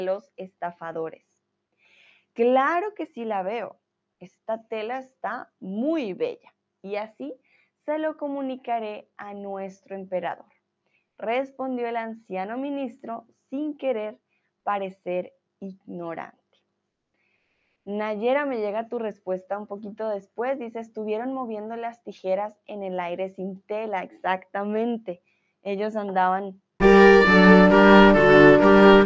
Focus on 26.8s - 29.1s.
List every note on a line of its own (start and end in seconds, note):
26.80 27.23 G3
26.80 27.25 G4
26.80 27.26 A#4
26.80 27.69 D5
27.26 27.70 F#3
27.26 29.05 D4
27.26 27.70 A4
27.69 28.14 G3
27.69 28.15 G4
27.69 28.13 A#4
28.13 28.59 D3
28.13 28.61 F#4
28.13 28.58 A4
28.59 29.05 G3
28.59 29.05 G4
28.59 29.04 A#4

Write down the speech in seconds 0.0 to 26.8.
los estafadores. Claro que sí la veo. Esta tela está muy bella y así se lo comunicaré a nuestro emperador, respondió el anciano ministro sin querer parecer ignorante. Nayera, me llega tu respuesta un poquito después. Dice, estuvieron moviendo las tijeras en el aire sin tela, exactamente. Ellos andaban